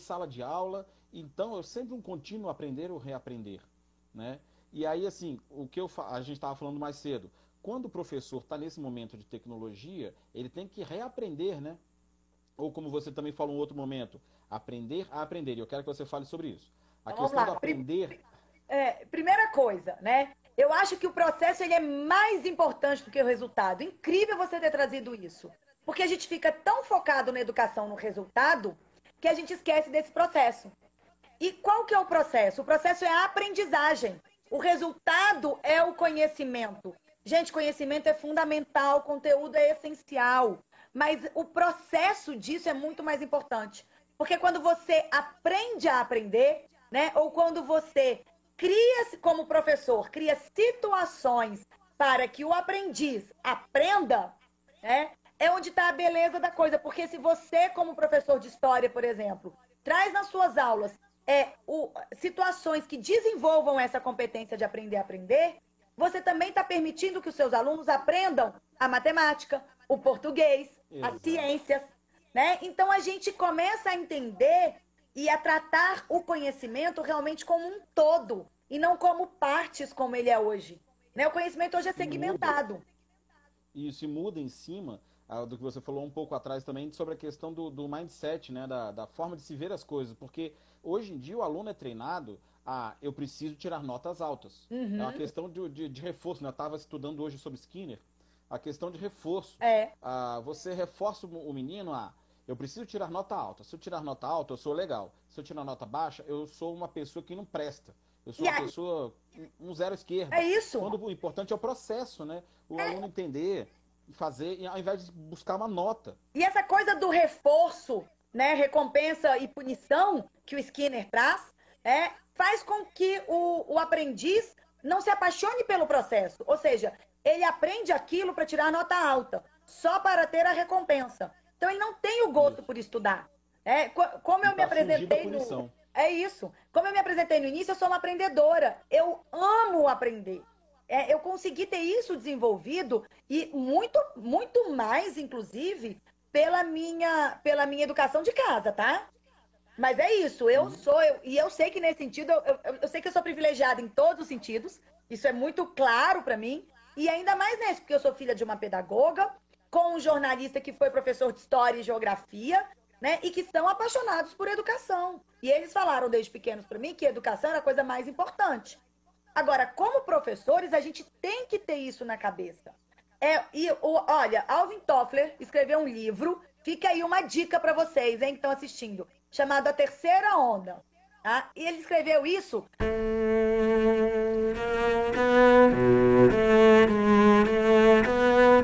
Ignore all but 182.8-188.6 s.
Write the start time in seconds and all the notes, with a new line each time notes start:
182.80 A3
184.55 A#3
185.16 B3
185.72 B2
186.31 A3
186.88 G#3
187.46 A3
188.05 B3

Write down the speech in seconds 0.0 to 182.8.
sala de aula. Então, eu sempre um contínuo aprender ou reaprender, né? E aí, assim, o que eu a gente estava falando mais cedo, quando o professor está nesse momento de tecnologia, ele tem que reaprender, né? Ou como você também falou em outro momento, aprender a aprender. E eu quero que você fale sobre isso. A questão do aprender. É, primeira coisa, né? Eu acho que o processo ele é mais importante do que o resultado. Incrível você ter trazido isso. Porque a gente fica tão focado na educação, no resultado, que a gente esquece desse processo. E qual que é o processo? O processo é a aprendizagem. O resultado é o conhecimento. Gente, conhecimento é fundamental, conteúdo é essencial. Mas o processo disso é muito mais importante. Porque quando você aprende a aprender, né? Ou quando você cria, como professor, cria situações para que o aprendiz aprenda, né? É onde está a beleza da coisa. Porque se você, como professor de história, por exemplo, traz nas suas aulas é, o, situações que desenvolvam essa competência de aprender a aprender, você também está permitindo que os seus alunos aprendam a matemática, o português, Exato. as ciências, né? Então a gente começa a entender e a tratar o conhecimento realmente como um todo e não como partes como ele é hoje. Né? O conhecimento hoje é segmentado. E isso muda em cima ah, do que você falou um pouco atrás também sobre a questão do, do mindset, né? Da, da, forma de se ver as coisas. Porque hoje em dia o aluno é treinado a eu preciso tirar notas altas. Uhum. É uma questão de, de, de reforço. Né? Eu estava estudando hoje sobre Skinner a questão de reforço. É. Ah, você reforça o menino a. Eu preciso tirar nota alta. Se eu tirar nota alta, eu sou legal. Se eu tirar nota baixa, eu sou uma pessoa que não presta. Eu sou E uma aí- pessoa um zero esquerda. É isso. Quando o importante é o processo, né? O aluno entender, fazer, e ao invés de buscar uma nota. E essa coisa do reforço, né, recompensa e punição que o Skinner traz, é, faz com que o, o aprendiz não se apaixone pelo processo. Ou seja, ele aprende aquilo para tirar nota alta, só para ter a recompensa. Então ele não tem o gosto por estudar. É, co- como eu E me da apresentei punição. no, é isso. Como eu me apresentei no início, eu sou uma aprendedora. Eu amo aprender. É, eu consegui ter isso desenvolvido e muito, muito mais, inclusive, pela minha, pela minha educação de casa, tá? Mas é isso, eu sou, eu- e eu sei que nesse sentido, eu, eu, eu sei que eu sou privilegiada em todos os sentidos, isso é muito claro pra mim, e ainda mais nesse, porque eu sou filha de uma pedagoga, com um jornalista que foi professor de História e Geografia, né, e que são apaixonados por educação. E eles falaram desde pequenos pra mim que educação era a coisa mais importante. Agora, como professores, a gente tem que ter isso na cabeça. É, e olha, Alvin Toffler escreveu um livro, fica aí uma dica para vocês, hein, que estão assistindo, chamado A Terceira Onda. Tá? E ele escreveu isso.